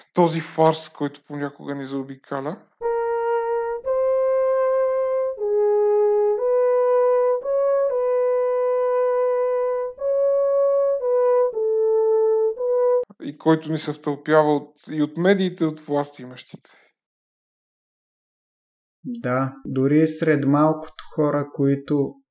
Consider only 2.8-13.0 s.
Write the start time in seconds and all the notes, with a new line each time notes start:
2.81 A#4
3.84 C5
5.37 G#4
6.38 B4
7.42 C#5
7.90 B4
9.98 C#5
11.00 B4
11.53 A4
12.56 B4